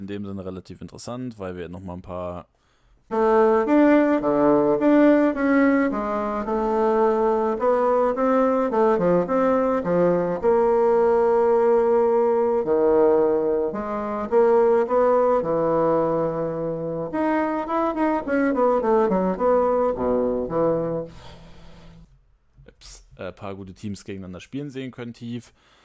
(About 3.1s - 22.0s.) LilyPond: \new Staff \with { instrumentName = "bassoon" } { \time 4/4 \tempo 4 = 107 a4 d'4 d4 d'4 | cis'4 gis4 a2 | b4 c'4 a8 f8 c'4 | f4 ais2.~ |
ais4 dis2 gis4 | ais4 b4 e2~ | e4 dis'4 e'8 dis'8 cis'8 b8 | a8 fis8 b4 b,4 e4 | }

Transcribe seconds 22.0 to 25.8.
ups, äh, paar gute Teams gegeneinander spielen sehen können, tief.